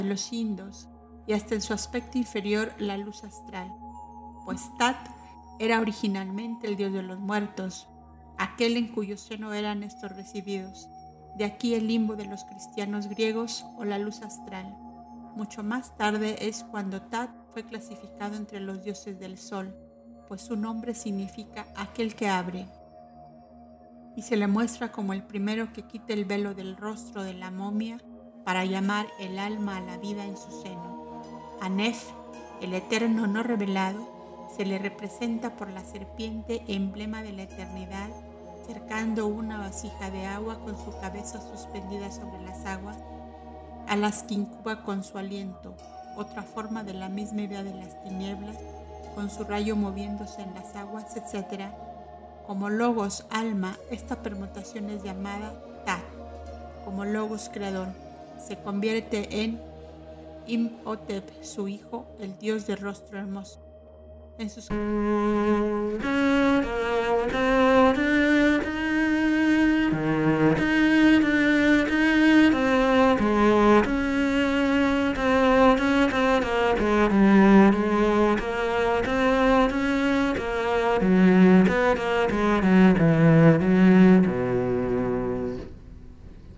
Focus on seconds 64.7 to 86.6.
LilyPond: \new Staff \with { instrumentName = "cello" } { \time 4/4 \tempo 4 = 92 gis2 cis'4 ais4 | c'4 d'4 dis'2 | dis4 dis'4 d'4 dis'4 | c'4 gis4 cis'2 |
c'4 cis'8 c'8 ais8 gis8 g4 | gis4 ais4 c'4 cis'4 | ais4 fis4 b8 ais8 gis8 fis8 | e4 fis4 b,2 | }